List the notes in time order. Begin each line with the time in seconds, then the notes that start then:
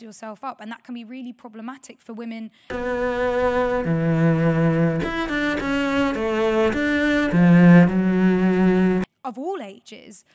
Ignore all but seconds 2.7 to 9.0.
2.70 B3
3.85 E3
5.03 E4
5.28 D4
5.60 C#4
6.15 A3
6.73 D4
7.32 F3
7.87 F#3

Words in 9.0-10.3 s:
of all ages.